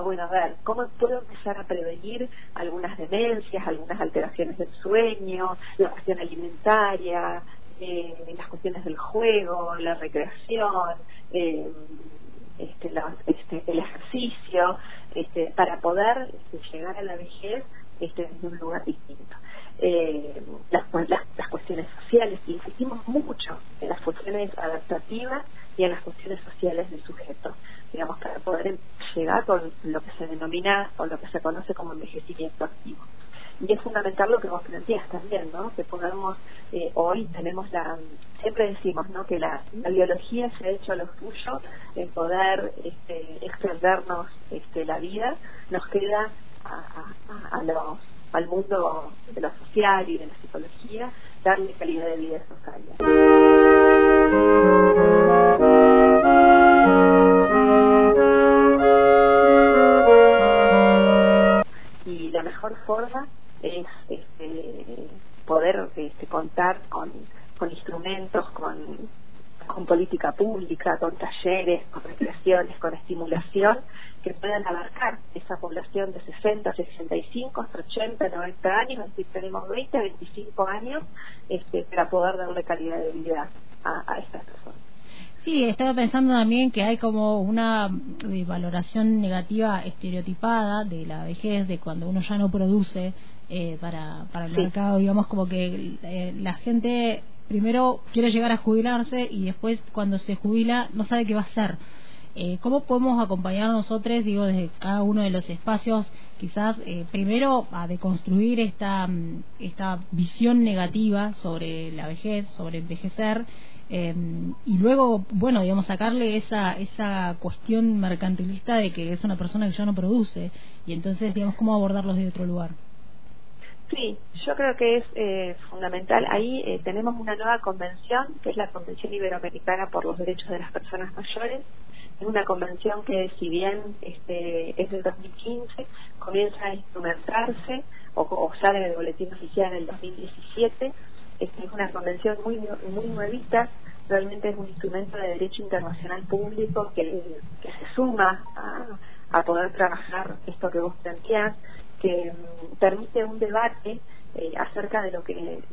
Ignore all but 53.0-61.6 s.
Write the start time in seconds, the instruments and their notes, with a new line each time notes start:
53.00 bassoon D#3, clarinet D#4, horn G4, flute D#5
54.28 bassoon G#3, horn G#4, flute C5
54.61 bassoon F#3
54.94 bassoon F3, clarinet G#3, flute C#5
55.25 clarinet A#3
55.56 bassoon D#3, clarinet C4, horn F#4, flute D#5
56.20 bassoon C#3, clarinet C#4, horn F4, flute F5
56.83 bassoon F#3, horn A#4, flute D#5
57.48 bassoon G#3, clarinet C4, horn G#4
58.12 bassoon C#3, clarinet C#4, flute C#5
58.77 clarinet G#4, horn C#5, flute F5
59.41 bassoon C#4
59.72 bassoon C4
60.03 bassoon A#3, clarinet A#4
60.38 bassoon G#3
60.69 bassoon G3
61.03 flute D#5